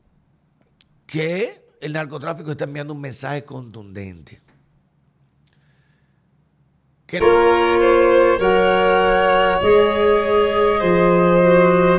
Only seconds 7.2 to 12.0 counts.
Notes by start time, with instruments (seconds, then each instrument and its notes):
7.20 tuba A#3, clarinet F4, violin A#4, flute C#5
7.80 violin C5
8.37 tuba F#3, clarinet A#4, violin C#5, flute F#5
9.62 tuba G#3, clarinet G#4, flute D#5
10.79 tuba F3, violin C5
11.42 clarinet F#4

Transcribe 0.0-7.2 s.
Que el narcotráfico está enviando un mensaje contundente. Que